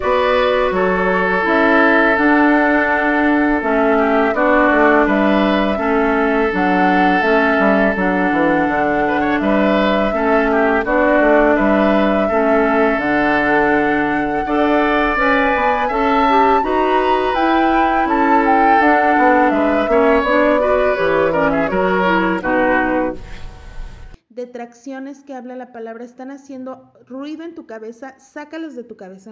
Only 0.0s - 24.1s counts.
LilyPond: <<
  \new Staff \with { instrumentName = "flute" } { \time 4/4 \tempo 4 = 83 d''4 cis''4 e''4 fis''4~ | fis''4 e''4 d''4 e''4~ | e''4 fis''4 e''4 fis''4~ | fis''4 e''2 d''4 |
e''2 fis''2~ | fis''4 gis''4 a''4 ais''4 | g''4 a''8 g''8 fis''4 e''4 | d''4 cis''8 d''16 e''16 cis''4 b'4 | }
  \new Staff \with { instrumentName = "oboe" } { \time 4/4 b'4 a'2.~ | a'4. g'8 fis'4 b'4 | a'1~ | a'8 b'16 cis''16 b'4 a'8 g'8 fis'4 |
b'4 a'2. | d''2 e''4 b'4~ | b'4 a'2 b'8 cis''8~ | cis''8 b'4 ais'16 gis'16 ais'4 fis'4 | }
  \new Staff \with { instrumentName = "clarinet" } { \time 4/4 fis'2 e'4 d'4~ | d'4 cis'4 d'2 | cis'4 d'4 cis'4 d'4~ | d'2 cis'4 d'4~ |
d'4 cis'4 d'2 | a'4 b'4 a'8 g'8 fis'4 | e'2 d'4. cis'8 | d'8 fis'8 g'8 cis'8 fis'8 e'8 dis'4 | }
  \new Staff \with { instrumentName = "bassoon" } { \time 4/4 b4 fis4 cis'4 d'4~ | d'4 a4 b8 a8 g4 | a4 fis4 a8 g8 fis8 e8 | d4 g4 a4 b8 a8 |
g4 a4 d2 | d'4 cis'8 b8 cis'4 dis'4 | e'4 cis'4 d'8 b8 gis8 ais8 | b4 e4 fis4 b,4 | }
>>